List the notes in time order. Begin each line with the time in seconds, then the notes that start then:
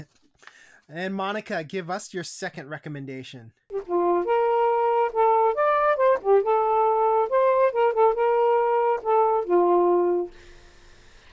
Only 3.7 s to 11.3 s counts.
3.70 G4
3.86 F4
4.25 A#4
5.12 A4
5.54 D5
5.96 C5
6.21 G4
6.42 A4
7.29 C5
7.72 A#4
7.93 A4
8.14 A#4
9.02 A4
9.44 F4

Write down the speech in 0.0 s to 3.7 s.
and Monica, give us your second recommendation.